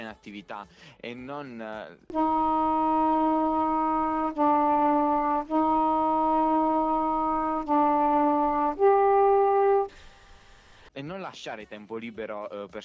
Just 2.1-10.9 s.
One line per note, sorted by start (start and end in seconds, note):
2.10 4.32 D#4
4.33 5.44 D4
5.46 7.64 D#4
7.64 8.75 D4
8.76 9.87 G4